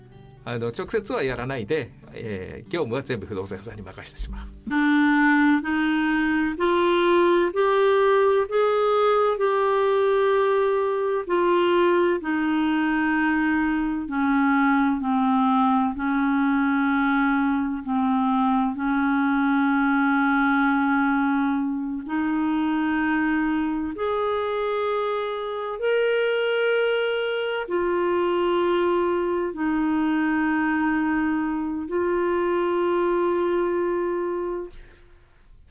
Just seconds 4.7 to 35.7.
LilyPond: \new Staff \with { instrumentName = "clarinet" } { \time 4/4 \tempo 4 = 64 d'4 dis'4 f'4 g'4 | gis'4 g'2 f'4 | dis'2 cis'4 c'4 | cis'2 c'4 cis'4~ |
cis'2~ cis'8 dis'4.~ | dis'8 gis'2 ais'4.~ | ais'8 f'2 dis'4.~ | dis'4 f'2. | }